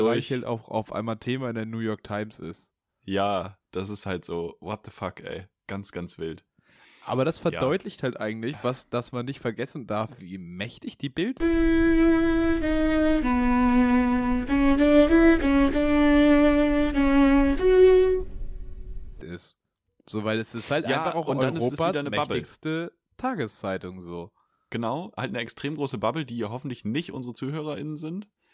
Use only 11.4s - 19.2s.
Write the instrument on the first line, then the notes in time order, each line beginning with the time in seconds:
viola
11.40 E4
12.61 D#4
13.22 B3
14.48 C#4
14.78 D4
15.09 E4
15.40 C#4
15.72 D4
16.94 C#4
17.58 F#4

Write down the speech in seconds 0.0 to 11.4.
Reichelt auch auf einmal Thema in der New York Times ist. Ja, das ist halt so, what the fuck, ey. Ganz, ganz wild. Aber das verdeutlicht halt eigentlich, was, dass man nicht vergessen darf, wie mächtig die Bild